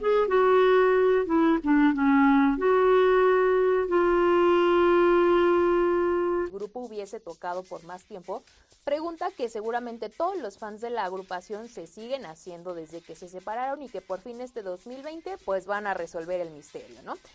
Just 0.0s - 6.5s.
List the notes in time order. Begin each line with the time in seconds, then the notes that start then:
0.00 G#4
0.28 F#4
1.25 E4
1.63 D4
1.93 C#4
2.58 F#4
3.88 F4